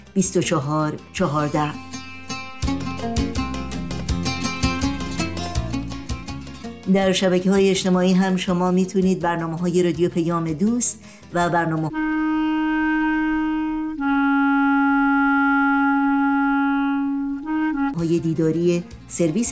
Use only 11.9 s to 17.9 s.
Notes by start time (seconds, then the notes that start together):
11.90 D#4
13.95 C#4
17.42 D#4
17.72 C#4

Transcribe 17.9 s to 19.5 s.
های دیداری سرویس